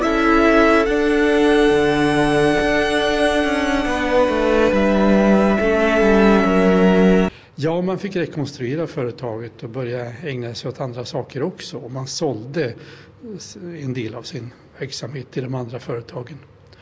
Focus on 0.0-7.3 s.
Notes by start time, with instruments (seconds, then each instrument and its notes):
0.00 cello C#4, viola E4, violin A4 E5
0.85 cello D4, viola D4, violin F#5
1.70 cello D3
2.61 cello D4
3.44 cello C#4
3.85 cello B3, violin B4
4.28 cello A3
4.71 cello G3, violin E5
5.60 cello A3, viola C#4, violin A4
6.00 cello G3
6.44 cello F#3, violin A#4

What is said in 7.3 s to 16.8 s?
Ja, man fick rekonstruera företaget och börja ägna sig åt andra saker också. Och man sålde en del av sin verksamhet till de andra företagen